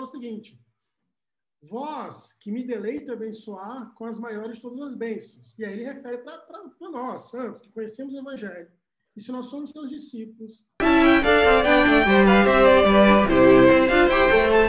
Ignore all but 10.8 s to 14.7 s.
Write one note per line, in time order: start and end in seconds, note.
10.80 11.24 C#4
10.80 11.22 E4
10.80 11.21 E5
10.80 11.03 A5
11.05 11.23 G5
11.23 11.44 D4
11.23 11.63 A4
11.23 12.04 D5
11.23 11.63 F5
11.44 11.65 C4
11.63 11.85 B3
11.63 12.05 D4
11.63 12.25 G5
11.87 12.06 A3
12.05 12.45 G3
12.05 13.07 G4
12.05 12.25 C5
12.25 12.44 B4
12.25 12.46 F5
12.44 12.84 C4
12.44 12.85 C5
12.44 12.65 E5
12.65 13.26 D5
12.84 13.24 G3
12.84 13.29 B4
13.08 13.18 D4
13.18 13.27 G4
13.27 13.70 C3
13.27 13.88 E4
13.27 13.68 G4
13.27 13.88 C5
13.68 13.90 C4
13.68 14.68 C5
13.88 14.07 D4
13.88 14.11 F4
13.88 14.08 F5
14.07 14.28 E4
14.07 14.30 G4
14.07 14.50 G5
14.30 14.68 A3
14.30 14.40 A4
14.41 14.48 A#4
14.48 14.68 A4
14.48 14.68 A5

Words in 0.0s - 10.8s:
o seguinte, Vós que me deleito abençoar com as maiores de todas as bênçãos. E aí ele refere para nós, santos, que conhecemos o Evangelho. E se nós somos seus discípulos,